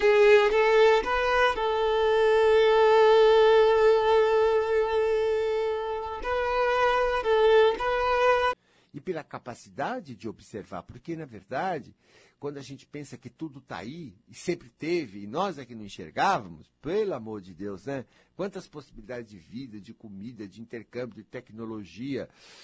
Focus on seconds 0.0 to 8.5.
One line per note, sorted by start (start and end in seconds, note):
0.00 0.51 G#4
0.51 1.03 A4
1.04 1.55 B4
1.55 6.21 A4
6.23 7.23 B4
7.23 7.75 A4
7.78 8.53 B4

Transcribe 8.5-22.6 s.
e pela capacidade de observar, porque na verdade, quando a gente pensa que tudo está aí e sempre teve e nós é que não enxergávamos, pelo amor de Deus, né? Quantas possibilidades de vida, de comida, de intercâmbio, de tecnologia,